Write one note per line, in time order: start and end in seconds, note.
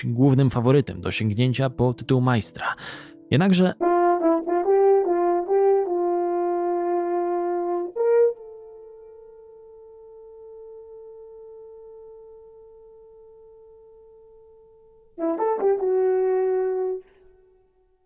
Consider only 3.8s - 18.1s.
3.81 4.20 F4
4.20 4.41 E4
4.46 4.64 F4
4.64 5.05 G4
5.05 5.46 F4
5.46 5.86 G4
5.86 7.93 F4
7.95 8.36 A#4
8.36 15.17 A4
15.17 15.38 E4
15.38 15.59 A4
15.59 15.78 G4
15.78 17.02 F#4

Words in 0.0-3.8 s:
głównym faworytem do sięgnięcia po tytuł majstra. Jednakże